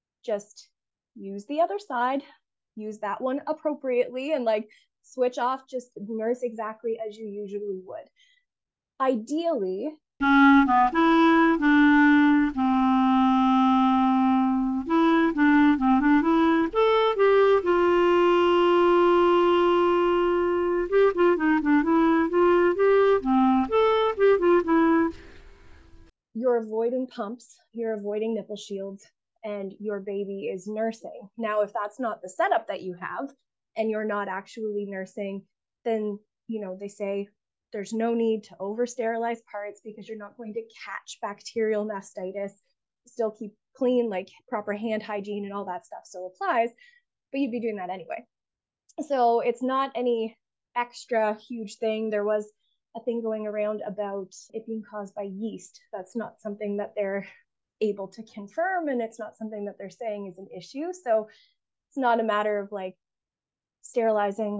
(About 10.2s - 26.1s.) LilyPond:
\new Staff \with { instrumentName = "clarinet" } { \time 4/4 \tempo 4 = 129 cis'4 b8 e'4. d'4~ | d'4 c'2.~ | c'2 e'4 d'4 | c'8 d'8 e'4 a'4 g'4 |
f'1~ | f'2. g'8 f'8 | dis'8 d'8 e'4 f'4 g'4 | c'4 a'4 g'8 f'8 e'4 | }